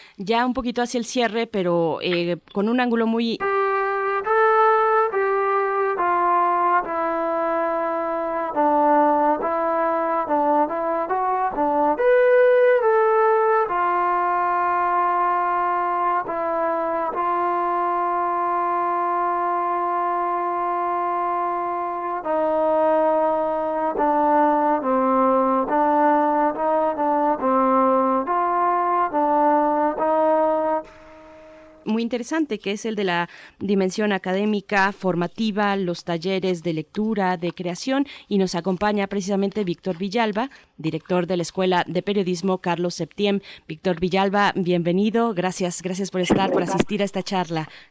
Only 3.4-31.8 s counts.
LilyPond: \new Staff \with { instrumentName = "trombone" } { \time 4/4 \tempo 4 = 70 g'4 a'4 g'4 f'4 | e'2 d'4 e'4 | d'8 e'8 fis'8 d'8 b'4 a'4 | f'2. e'4 |
f'1~ | f'2 dis'2 | d'4 c'4 d'4 dis'8 d'8 | c'4 f'4 d'4 dis'4 | }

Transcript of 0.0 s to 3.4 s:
ya un poquito hacia el cierre, pero eh, con un ángulo muy,